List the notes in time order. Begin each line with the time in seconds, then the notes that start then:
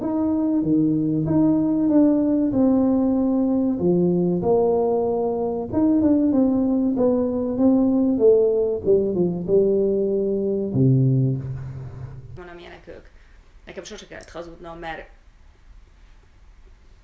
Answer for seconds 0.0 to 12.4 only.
0.00 D#4
0.62 D#3
1.26 D#4
1.88 D4
2.52 C4
3.78 F3
4.42 A#3
5.72 D#4
6.01 D4
6.32 C4
6.96 B3
7.58 C4
8.18 A3
8.84 G3
9.14 F3
9.47 G3
10.74 C3